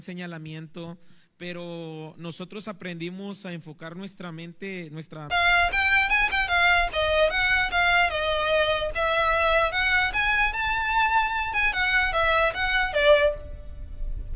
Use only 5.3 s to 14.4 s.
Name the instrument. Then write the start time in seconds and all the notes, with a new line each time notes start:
violin
5.30 F5
5.72 G5
6.09 G#5
6.31 G5
6.48 F5
6.93 D#5
7.30 F#5
7.71 F5
8.09 D#5
8.95 E5
9.71 F#5
10.13 G#5
10.53 A5
11.53 G#5
11.73 F#5
12.13 E5
12.54 F#5
12.93 D5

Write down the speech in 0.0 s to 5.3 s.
señalamiento, pero nosotros aprendimos a enfocar nuestra mente, nuestra